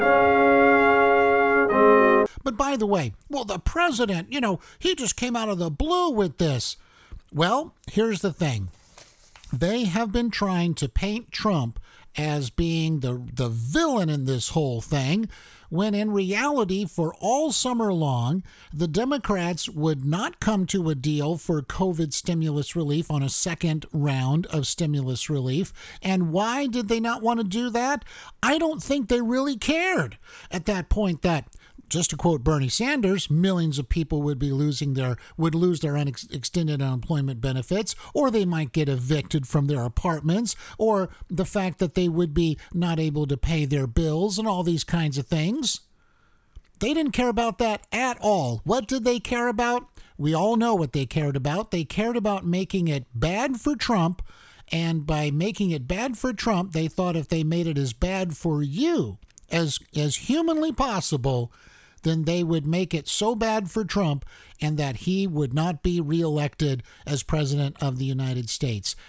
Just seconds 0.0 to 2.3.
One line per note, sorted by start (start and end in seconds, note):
0.00 1.68 C#4
0.00 1.69 C#4
0.00 1.97 G#4
0.00 1.68 F5
1.68 2.26 G#3
1.68 2.26 C4
1.68 2.24 D#5
1.97 2.25 F#4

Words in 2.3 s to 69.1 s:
but by the way, well, the president, you know, he just came out of the blue with this. Well, here's the thing they have been trying to paint Trump as being the, the villain in this whole thing, when in reality, for all summer long, the Democrats would not come to a deal for COVID stimulus relief on a second round of stimulus relief. And why did they not want to do that? I don't think they really cared at that point that just to quote Bernie Sanders, millions of people would be losing their would lose their extended unemployment benefits, or they might get evicted from their apartments, or the fact that they would be not able to pay their bills, and all these kinds of things. They didn't care about that at all. What did they care about? We all know what they cared about. They cared about making it bad for Trump. And by making it bad for Trump, they thought if they made it as bad for you as as humanly possible, then they would make it so bad for Trump and that he would not be reelected as president of the United States.